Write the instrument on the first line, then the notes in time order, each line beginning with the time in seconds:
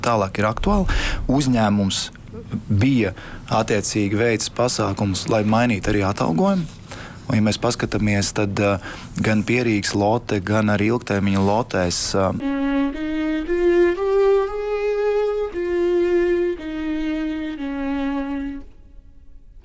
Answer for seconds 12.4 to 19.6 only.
viola
12.40 C#4
12.94 D#4
13.47 F4
13.96 G4
14.47 G#4
15.53 F4
16.58 D#4
17.57 C#4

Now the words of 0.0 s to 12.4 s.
tālāk ir aktuāli. Uzņēmums bija attiecīgi veids pasākums, lai mainītu arī atalgojumu. Un, ja mēs paskatāmies, tad gan pierīgas lote, gan arī ilgtermiņa lotēs,